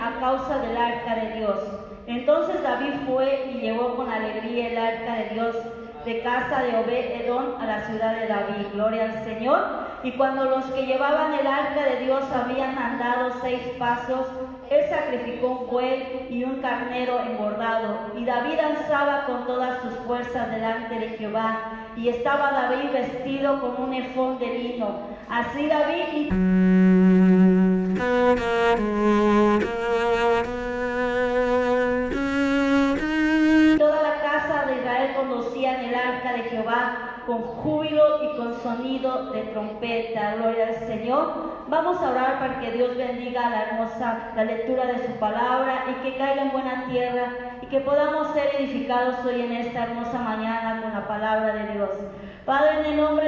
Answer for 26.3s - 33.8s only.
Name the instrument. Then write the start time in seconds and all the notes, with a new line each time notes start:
cello
26.30 F#3
27.98 B3
28.37 A#3
28.77 G#3
29.63 A#3
30.44 B3
32.13 C#4
32.99 D#4